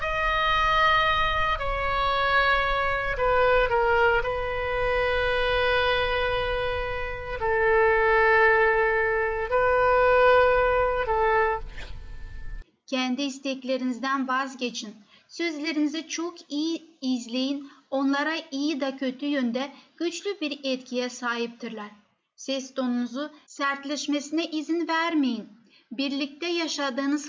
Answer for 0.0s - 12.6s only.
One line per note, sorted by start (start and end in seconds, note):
0.00 1.58 D#5
1.58 3.16 C#5
3.17 3.69 B4
3.69 4.22 A#4
4.23 7.39 B4
7.40 9.50 A4
9.50 11.06 B4
11.06 11.59 A4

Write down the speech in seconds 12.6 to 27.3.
Kendi isteklerinizden vazgeçin. Sözlerinizi çok iyi izleyin. Onlara iyi da kötü yönde güçlü bir etkiye sahiptirler. Ses tonunuzu sertleşmesine izin vermeyin. Birlikte yaşadığınız